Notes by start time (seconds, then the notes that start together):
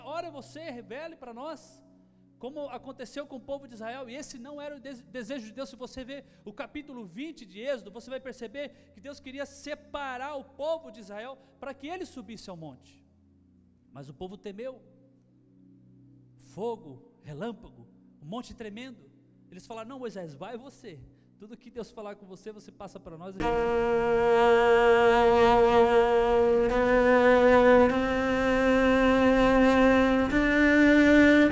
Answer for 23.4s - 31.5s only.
23.40 A#3
26.69 B3
27.89 C4
30.30 D4